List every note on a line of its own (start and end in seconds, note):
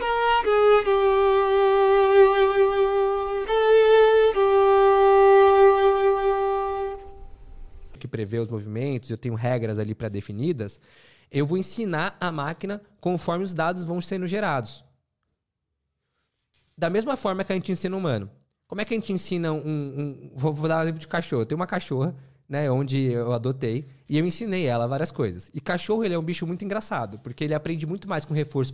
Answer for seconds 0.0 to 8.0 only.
0.00 0.43 A#4
0.44 0.84 G#4
0.84 3.45 G4
3.47 4.34 A4
4.34 6.94 G4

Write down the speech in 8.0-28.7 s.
que prever os movimentos, eu tenho regras ali pré-definidas, eu vou ensinar a máquina conforme os dados vão sendo gerados. Da mesma forma que a gente ensina o humano. Como é que a gente ensina um. um- vou, vou dar um exemplo de cachorro. Tem uma cachorra, né, onde eu adotei, e eu ensinei ela várias coisas. E cachorro, ele é um bicho muito engraçado, porque ele aprende muito mais com reforço